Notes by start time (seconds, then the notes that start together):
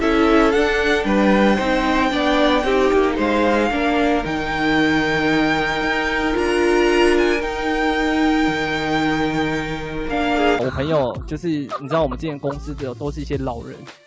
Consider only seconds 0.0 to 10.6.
0.00 C#4 E4 A4 E5
0.51 D4 F#5
1.03 G3 B4 G5
1.55 C4 D#4 C5
2.10 B3 D4 D5
2.63 C4 D#4 G4
2.92 A#3
3.16 G#3 C5 F5
3.70 A#3 D4 A#4
4.24 D#3 D#4 G5
5.81 D#4
6.32 D4 F4 A#5
7.17 G#5
7.40 D#4 G5
8.47 D#3
10.07 A#3 D4 F5
10.35 G#4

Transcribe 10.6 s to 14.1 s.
我朋友 就是你知道，我们之前公司的都是一些老人，